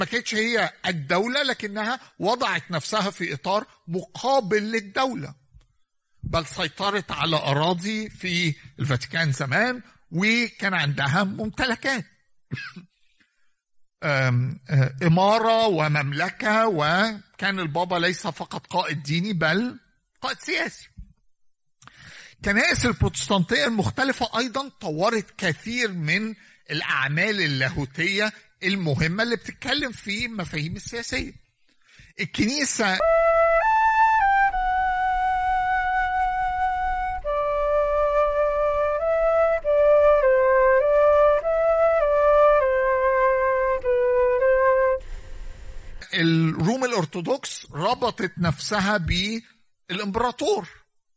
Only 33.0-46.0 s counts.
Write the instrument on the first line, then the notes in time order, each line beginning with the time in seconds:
flute
33.00 E5
33.60 A5
34.20 G5
34.51 F#5
37.24 D5
38.99 E5
39.64 D5
40.22 C5
40.79 D5
41.42 E5
42.00 D5
42.60 C5
43.83 B4
44.39 C5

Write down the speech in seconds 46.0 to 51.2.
الروم الأرثوذكس ربطت نفسها بالإمبراطور.